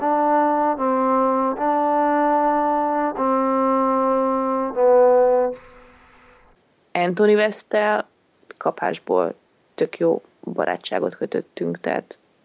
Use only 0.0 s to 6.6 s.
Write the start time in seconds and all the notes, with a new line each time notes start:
0.00 D4
0.77 C4
1.57 D4
3.17 C4
4.74 B3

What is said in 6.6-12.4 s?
Aha. Anthony Westtel kapásból tök jó barátságot kötöttünk, tehát